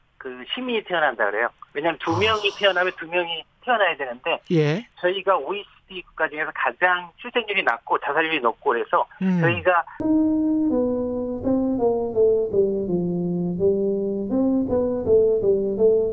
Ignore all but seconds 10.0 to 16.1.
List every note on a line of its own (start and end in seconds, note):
10.00 10.70 D#4
10.70 11.42 B3
11.44 11.78 C4
11.78 12.14 A#3
12.14 12.50 A3
12.51 12.87 G3
12.87 13.58 F3
13.58 14.30 G3
14.30 14.66 C4
14.69 15.05 B3
15.05 15.41 A3
15.42 15.77 G3
15.77 16.12 A3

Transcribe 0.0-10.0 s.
그 시민이 태어난다 그래요. 왜냐하면 두 명이 태어나면 두 명이 태어나야 되는데 예. 저희가 OECD 국가 중에서 가장 출생률이 낮고 자살률이 높고 그래서 음. 저희가